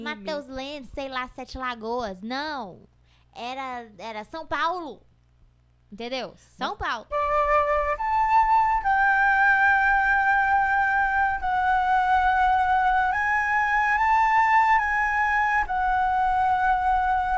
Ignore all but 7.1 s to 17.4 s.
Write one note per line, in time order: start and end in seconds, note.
7.10 7.96 D5
7.97 8.83 A5
8.83 11.40 G5
11.40 13.12 F#5
13.12 13.97 G#5
13.97 14.78 A5
14.78 15.64 G#5
15.66 17.37 F#5